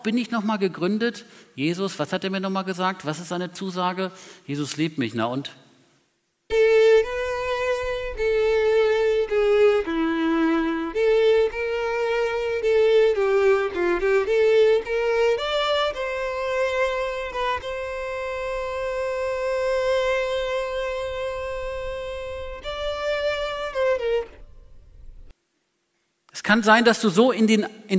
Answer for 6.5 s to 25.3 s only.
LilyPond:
\new Staff \with { instrumentName = "violin" } { \time 4/4 \tempo 4 = 108 a'4 b'2 a'4~ | a'4 gis'4 e'2 | a'4 ais'2 a'4 | g'4 f'8 g'8 a'4 ais'4 |
d''4 c''2~ c''8 b'8 | c''1~ | c''1~ | c''4 d''2 c''8 ais'8 | }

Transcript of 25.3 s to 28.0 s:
Es kann sein, dass du so in den, in